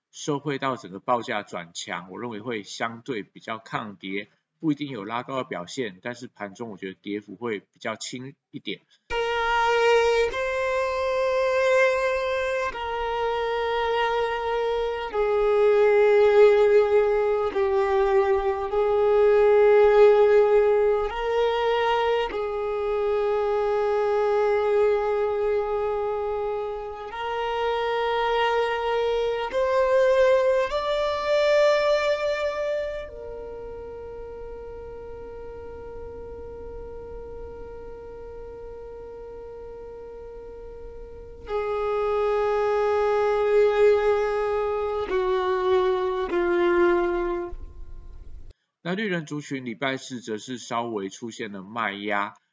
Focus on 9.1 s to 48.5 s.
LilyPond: \new Staff \with { instrumentName = "violin" } { \time 4/4 \tempo 4 = 50 ais'4 c''2 ais'4~ | ais'4 gis'2 g'4 | gis'2 ais'4 gis'4~ | gis'2. ais'4~ |
ais'4 c''4 d''2 | ais'1~ | ais'2. gis'4~ | gis'2 fis'4 f'4 | }